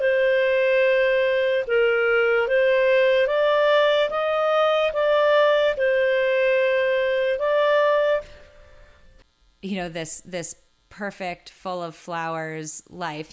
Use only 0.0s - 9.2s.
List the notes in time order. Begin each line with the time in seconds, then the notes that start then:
0.00 C5
1.67 A#4
2.47 C5
3.27 D5
4.09 D#5
4.92 D5
5.77 C5
7.39 D5